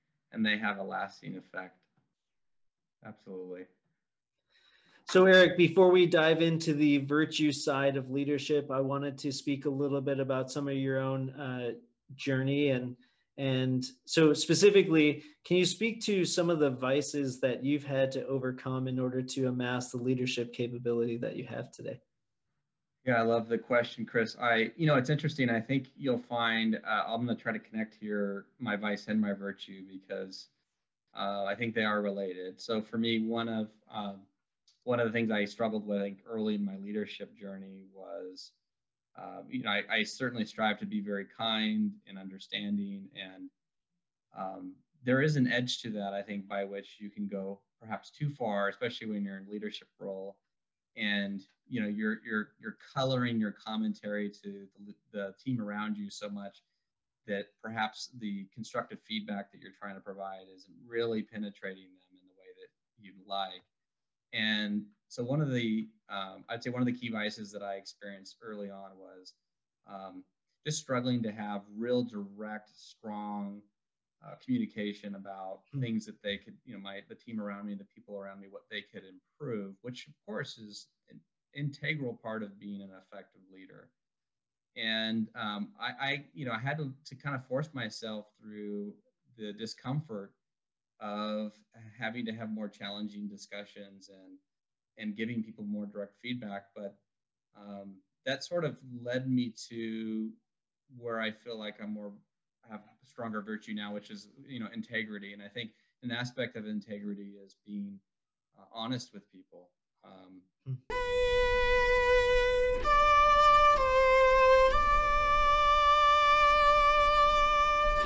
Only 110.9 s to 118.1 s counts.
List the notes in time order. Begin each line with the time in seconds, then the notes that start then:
110.90 B4
112.84 D5
113.77 C5
114.71 D5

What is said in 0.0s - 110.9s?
and they have a lasting effect. Absolutely So, Eric, before we dive into the virtue side of leadership, I wanted to speak a little bit about some of your own uh, journey and and so specifically, can you speak to some of the vices that you've had to overcome in order to amass the leadership capability that you have today? Yeah, I love the question, Chris. I, you know, it's interesting. I think you'll find uh, I'm going to try to connect here my vice and my virtue because uh, I think they are related. So for me, one of uh, one of the things I struggled with early in my leadership journey was, uh, you know, I, I, certainly strive to be very kind and understanding, and um, there is an edge to that I think by which you can go perhaps too far, especially when you're in leadership role and you know you're you're you're coloring your commentary to the, the team around you so much that perhaps the constructive feedback that you're trying to provide isn't really penetrating them in the way that you'd like and so one of the um, i'd say one of the key vices that i experienced early on was um, just struggling to have real direct strong uh, communication about mm-hmm. things that they could, you know, my the team around me, the people around me, what they could improve, which of course is an integral part of being an effective leader. And um, I, I, you know, I had to, to kind of force myself through the discomfort of having to have more challenging discussions and and giving people more direct feedback. But um, that sort of led me to where I feel like I'm more have stronger virtue now, which is you know integrity. And I think an aspect of integrity is being uh, honest with people. Um, mm.